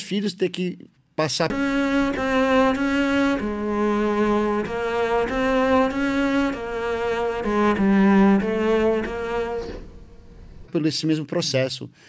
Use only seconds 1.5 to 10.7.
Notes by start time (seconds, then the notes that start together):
1.50 C#4
2.16 C4
2.75 C#4
3.40 G#3
4.65 A#3
5.29 C4
5.91 C#4
6.53 A#3
7.43 G#3
7.78 G3
8.41 A3
9.05 A#3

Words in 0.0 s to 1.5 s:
filhos ter que passar